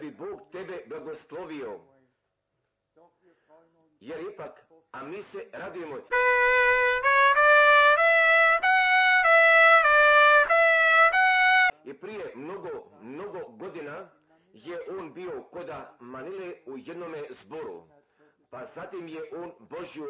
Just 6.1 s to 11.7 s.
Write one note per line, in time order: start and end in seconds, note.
6.11 7.03 B4
7.03 7.34 C#5
7.35 7.96 D5
7.96 8.59 E5
8.62 9.24 F#5
9.24 9.83 E5
9.83 10.45 D5
10.48 11.11 E5
11.12 11.70 F#5